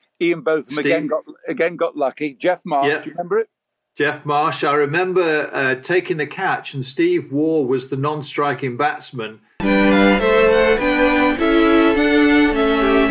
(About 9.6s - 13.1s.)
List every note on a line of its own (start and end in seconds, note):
9.60 10.18 G3
9.60 10.19 D4
9.60 10.20 B4
9.60 9.91 G5
9.91 10.19 F5
10.19 10.78 A3
10.19 10.77 A4
10.19 10.75 C5
10.19 10.48 E5
10.51 10.79 F#5
10.75 11.36 B3
10.75 11.38 D4
10.75 11.34 B4
10.75 11.37 G5
11.38 11.95 C#4
11.38 11.95 E4
11.38 12.80 A4
11.38 11.95 E5
11.95 12.50 D4
11.95 12.53 D4
11.95 12.54 F#5
12.50 13.09 A3
12.50 13.11 C#4
12.50 13.11 E5
12.80 13.09 G4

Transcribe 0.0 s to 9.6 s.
Ian Botham Steve. again got again got lucky. Geoff Marsh, yeah. do you remember it? Geoff Marsh. I remember uh, taking the catch, and Steve Waugh was the non striking batsman.